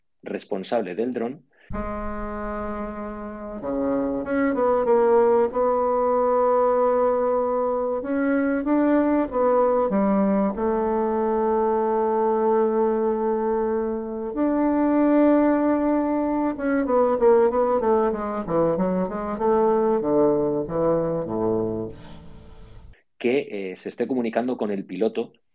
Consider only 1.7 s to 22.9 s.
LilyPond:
\new Staff \with { instrumentName = "bassoon" } { \time 4/4 \tempo 4 = 95 gis2. cis4 | cis'8 b8 ais4 b2~ | b2 cis'4 d'4 | b4 g4 a2~ |
a1 | d'2.~ d'8 cis'8 | b8 ais8 b8 a8 gis8 e8 fis8 gis8 | a4 d4 e4 a,4 | }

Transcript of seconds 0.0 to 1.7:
responsable del dron